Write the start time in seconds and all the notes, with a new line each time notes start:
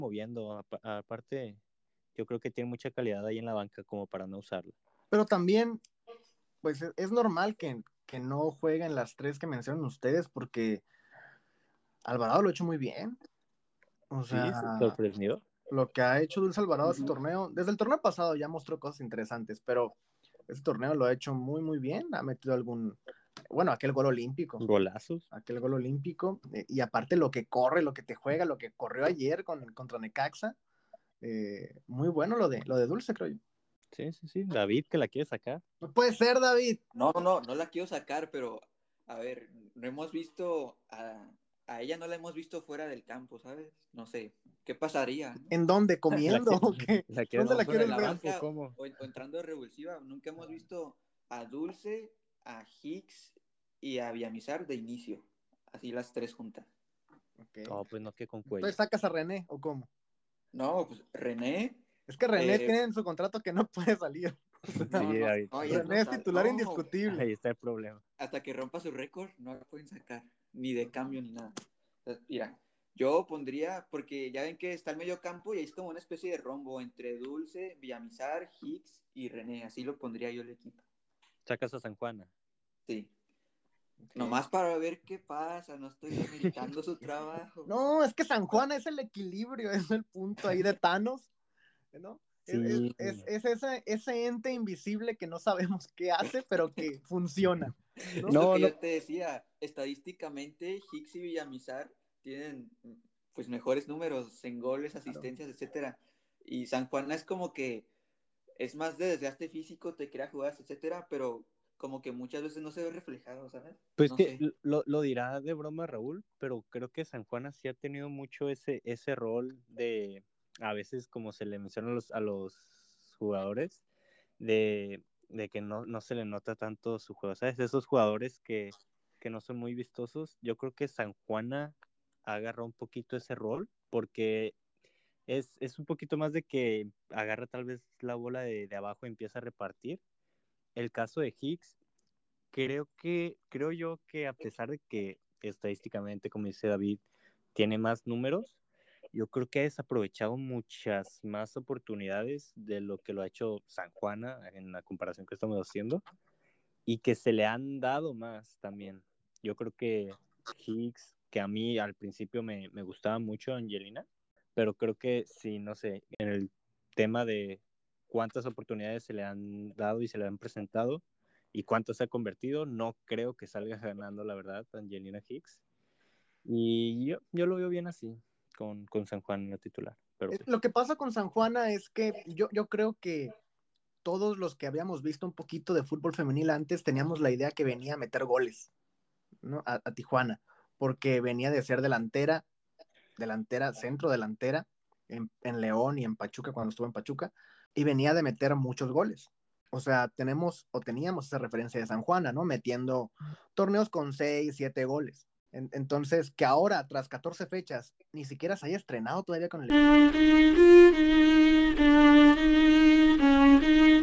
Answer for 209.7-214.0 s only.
209.70 D4
210.13 D#4
210.56 F4
210.92 D#4
211.77 D4
212.36 D#4
213.19 C#4
213.61 D#4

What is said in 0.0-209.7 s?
moviendo. Aparte, yo creo que tiene mucha calidad ahí en la banca como para no usarla. Pero también, pues es normal que, que no jueguen las tres que mencionan ustedes, porque Alvarado lo ha hecho muy bien. O sea, sorprendido. Lo que ha hecho Dulce Alvarado este torneo, desde el torneo pasado ya mostró cosas interesantes, pero este torneo lo ha hecho muy, muy bien. Ha metido algún, bueno, aquel gol olímpico. Golazos. Aquel gol olímpico. Eh, y aparte lo que corre, lo que te juega, lo que corrió ayer con, contra Necaxa. Eh, muy bueno lo de, lo de Dulce, creo yo. Sí, sí, sí. David, que la quiere sacar. No puede ser, David. No, no, no la quiero sacar, pero a ver, no hemos visto a, a ella no la hemos visto fuera del campo, ¿sabes? No sé, ¿qué pasaría? ¿En dónde? ¿Comiendo o qué? ¿Dónde la quieren ver? O, o, entrando de revulsiva. Nunca hemos visto a Dulce, a Hicks y a Villamizar de inicio. Así las tres juntas. Okay. No, pues no, que con cuello. Entonces sacas a René, ¿o cómo? No, pues René. Es que René eh, tiene en su contrato que no puede salir. Sí, René es titular indiscutible. Ahí está el problema. Hasta que rompa su récord, no lo pueden sacar ni de cambio ni nada. Mira, yo pondría, porque ya ven que está el medio campo y ahí es como una especie de rombo entre Dulce, Villamizar, Hicks y René. Así lo pondría yo el equipo. Sacas a San Juana. Sí. Nomás para ver qué pasa, no estoy limitando su trabajo. No, es que San Juana es el equilibrio, es el punto ahí de Thanos, ¿no? Es, ese, ese, ente invisible que no sabemos qué hace, pero que funciona. No, yo te decía, estadísticamente Hicks y Villamizar tienen pues mejores números en goles, asistencias, etcétera. Y San Juan es como que es más de desgaste físico, te crea jugadas, etcétera, pero como que muchas veces no se ve reflejado, ¿sabes? Pues que lo, lo, dirá de broma Raúl, pero creo que San Juan sí ha tenido mucho ese, ese rol de, a veces como se le menciona a los, a los jugadores, de, de que no, no, se le nota tanto su juego, ¿sabes? Esos jugadores que que no son muy vistosos. Yo creo que San Juana agarra un poquito ese rol porque es, es, un poquito más de que agarra tal vez la bola de, de, abajo y empieza a repartir. El caso de Higgs, creo que, creo yo que a pesar de que estadísticamente, como dice David, tiene más números, yo creo que ha desaprovechado muchas más oportunidades de lo que lo ha hecho San Juana en la comparación que estamos haciendo y que se le han dado más también. Yo creo que Higgs, que a mí al principio me, me gustaba mucho Angelina, pero creo que sí, no sé, en el tema de cuántas oportunidades se le han dado y se le han presentado y cuánto se ha convertido, no creo que salga ganando, la verdad, Angelina Hicks. Y yo, yo lo veo bien así, con, con San Juan en la titular. Pero, Eh, Lo que pasa con San Juana es que yo, yo creo que todos los que habíamos visto un poquito de fútbol femenil antes teníamos la idea que venía a meter goles ¿no? a, a Tijuana, porque venía de ser delantera, delantera, centro delantera en, en León y en Pachuca cuando estuvo en Pachuca, y venía de meter muchos goles. O sea, tenemos o teníamos esa referencia de San Juana, ¿no? Metiendo torneos con 6, 7 goles. En- entonces, que ahora, tras 14 fechas, ni siquiera se haya estrenado todavía con el